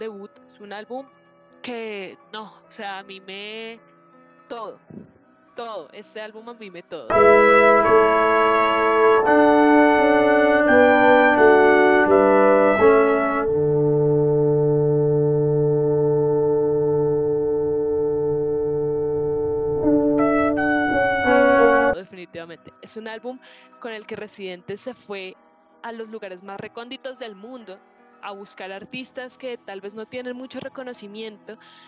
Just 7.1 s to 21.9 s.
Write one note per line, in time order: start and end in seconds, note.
7.10 7.84 G#3
7.10 9.22 E4
7.10 7.82 B4
7.10 7.82 E5
7.82 9.27 A3
7.82 10.64 A4
7.82 9.24 C#5
9.25 12.78 D4
9.25 9.98 D4
9.25 10.66 F#5
9.98 10.68 C#4
10.65 11.37 B3
10.65 11.36 B4
10.65 11.36 G5
11.36 12.06 A3
11.36 12.07 F#4
11.36 12.07 F#5
12.06 12.76 G3
12.06 12.78 B4
12.06 13.46 E5
12.79 13.48 A3
12.79 13.47 C#4
12.79 21.24 A4
13.46 19.82 D3
13.46 21.23 D4
13.46 20.17 F#5
19.82 20.88 D4
20.17 20.53 E5
20.56 21.94 F#5
20.91 21.24 C#4
21.23 21.57 B3
21.23 21.94 C#4
21.23 21.94 C#5
21.57 21.92 A#3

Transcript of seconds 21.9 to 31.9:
definitivamente. Es un álbum con el que Residente se fue a los lugares más recónditos del mundo a buscar artistas que tal vez no tienen mucho reconocimiento,